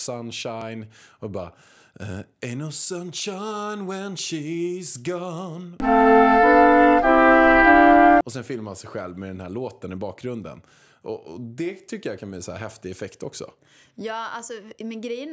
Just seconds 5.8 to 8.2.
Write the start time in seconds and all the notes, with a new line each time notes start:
5.80 A3 C4 A4 F5
6.40 B3 D4
7.01 C4 E4 G4 E5
7.63 D4 F5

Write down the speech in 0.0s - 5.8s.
Sunshine och bara eh, Ain't no sunshine when she's gone.